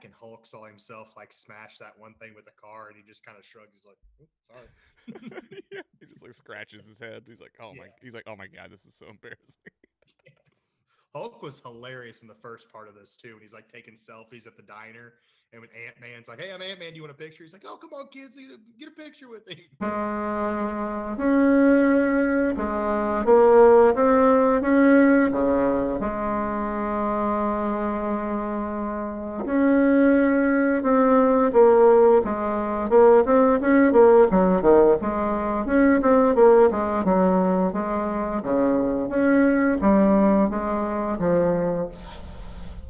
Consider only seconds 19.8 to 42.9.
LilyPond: \new Staff \with { instrumentName = "bassoon" } { \time 4/4 \tempo 4 = 87 gis2 cis'2 | gis4 ais4 c'4 cis'4 | cis4 gis2.~ | gis2 cis'2 |
c'4 ais4 gis4 ais8 c'8 | cis'8 ais8 fis8 dis8 gis4 cis'8 c'8 | ais8 gis8 fis4 gis4 cis4 | cis'4 g4 gis4 f4 | }